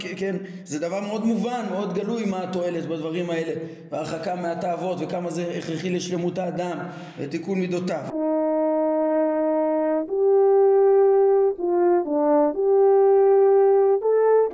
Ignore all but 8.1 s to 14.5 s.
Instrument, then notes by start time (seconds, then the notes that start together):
horn
8.10 D#4
10.08 G4
11.58 F4
12.04 D4
12.54 G4
14.01 A4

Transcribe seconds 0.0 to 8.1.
כן, זה דבר מאוד מובן, מאוד גלוי מה התועלת בדברים האלה, והרחקה מהתאוות וכמה זה הכרחי לשלמות האדם ותיקון מידותיו.